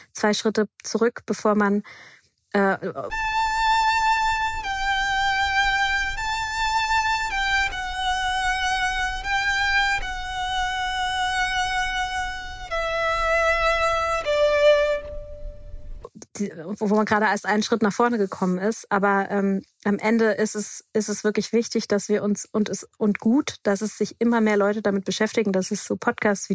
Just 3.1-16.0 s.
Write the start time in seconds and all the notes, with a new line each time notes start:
3.10 A5
4.63 G5
6.17 A5
7.30 G5
7.71 F#5
9.23 G5
10.01 F#5
12.69 E5
14.24 D5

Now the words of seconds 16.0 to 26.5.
die, wo man gerade als einen Schritt nach vorne gekommen ist. Aber ähm, am Ende ist es, ist es wirklich wichtig, dass wir uns und es und gut, dass es sich immer mehr Leute damit beschäftigen, dass es so Podcasts wie